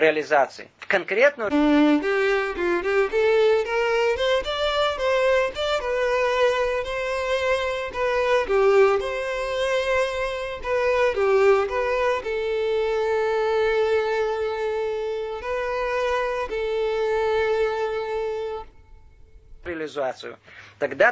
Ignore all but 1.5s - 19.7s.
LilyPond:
\new Staff \with { instrumentName = "violin" } { \time 4/4 \tempo 4 = 112 d'4 g'4 f'8 g'8 a'4 | ais'4 c''8 d''4 c''4 d''8 | b'2 c''2 | b'4 g'4 c''2~ |
c''4 b'4 g'4 b'4 | a'1~ | a'2 b'2 | a'1 | }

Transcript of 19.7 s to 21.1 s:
реализацию, тогда